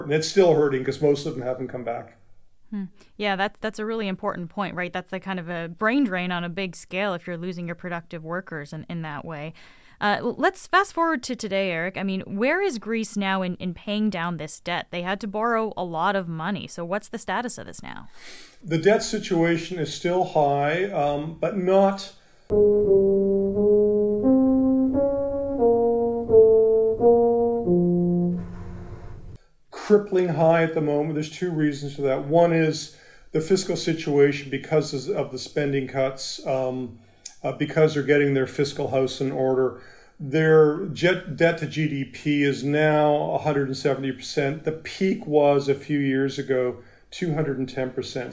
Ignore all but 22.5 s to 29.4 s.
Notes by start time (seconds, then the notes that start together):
22.50 G#3
22.85 G3
23.54 G#3
24.22 C4
24.93 C#4
25.58 A#3
26.28 A3
27.00 A#3
27.65 F3